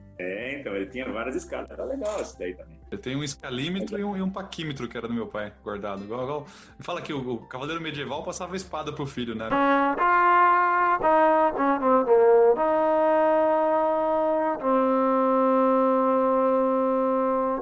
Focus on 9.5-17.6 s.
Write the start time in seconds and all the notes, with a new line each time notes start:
9.50 C#4
9.98 F4
11.02 D#4
11.57 C#4
11.80 C4
12.05 A#3
12.56 D#4
14.59 C4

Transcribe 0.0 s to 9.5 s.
É, então, ele tinha várias escalas. Era legal isso daí também. Eu tenho um escalímetro e um, e um paquímetro que era do meu pai, guardado. Igual, igual... Fala que o, o, cavaleiro medieval passava espada pro filho, né?